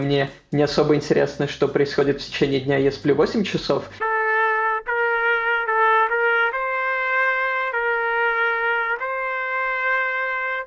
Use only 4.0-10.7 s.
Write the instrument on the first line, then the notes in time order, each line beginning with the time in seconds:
trumpet
4.00 A4
4.86 A#4
5.67 A4
6.09 A#4
6.52 C5
7.73 A#4
9.00 C5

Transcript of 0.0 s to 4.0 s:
мне не особо интересно, что происходит в течение дня, я сплю 8 часов